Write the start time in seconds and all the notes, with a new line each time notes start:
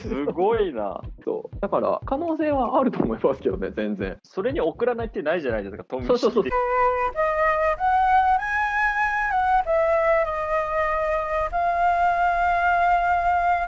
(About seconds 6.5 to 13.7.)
6.50 B4
7.14 D#5
7.77 F#5
8.38 G#5
9.30 F#5
9.65 E5
10.24 D#5
11.51 F5